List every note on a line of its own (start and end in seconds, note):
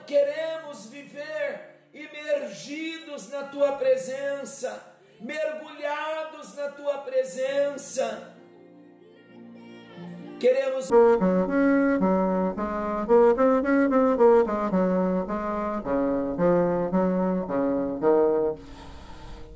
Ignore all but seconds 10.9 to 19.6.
10.90 11.17 A#3
11.19 11.47 F#3
11.47 11.99 C#4
11.99 12.54 F#3
12.56 13.07 G#3
13.07 13.34 A#3
13.36 13.62 C4
13.62 13.89 C#4
13.90 14.17 C4
14.17 14.44 A#3
14.46 14.71 G#3
14.71 15.25 F#3
15.27 15.82 G#3
15.83 16.37 C#3
16.37 16.91 F3
16.91 17.45 F#3
17.47 18.00 C#3
18.00 18.55 D#3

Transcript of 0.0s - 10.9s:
queremos viver imergidos na Tua presença, mergulhados na Tua presença. Queremos